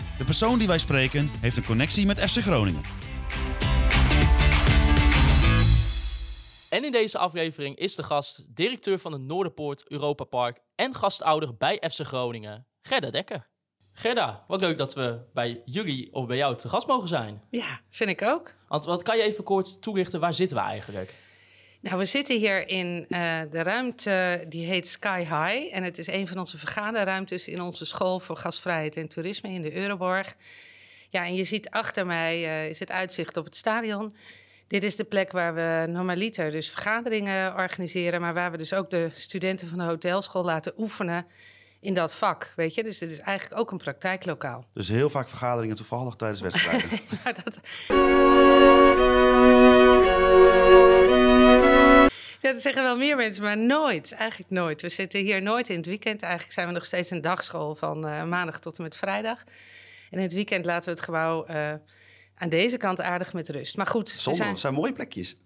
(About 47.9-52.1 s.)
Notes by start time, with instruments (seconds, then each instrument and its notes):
47.90 cello A#3, viola C#4, violin F#4 C#5
48.96 cello B3, viola B3, violin D#5
50.02 viola F#3, cello A#3, violin C#5
51.05 cello B3, viola B3, violin D#5
51.60 viola C#4, violin E5